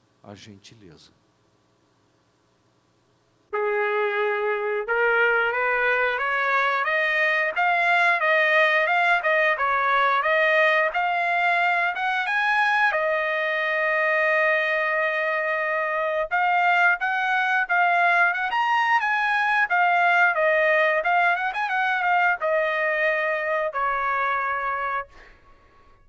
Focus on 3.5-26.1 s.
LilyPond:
\new Staff \with { instrumentName = "trumpet" } { \time 4/4 \tempo 4 = 89 gis'2 ais'4 b'4 | cis''4 dis''4 f''4 dis''4 | f''8 dis''8 cis''4 dis''4 f''4~ | f''8 fis''8 gis''4 dis''2~ |
dis''2. f''4 | fis''4 f''4 fis''16 ais''8. gis''4 | f''4 dis''4 f''8 fis''16 gis''16 fis''8 f''8 | dis''2 cis''2 | }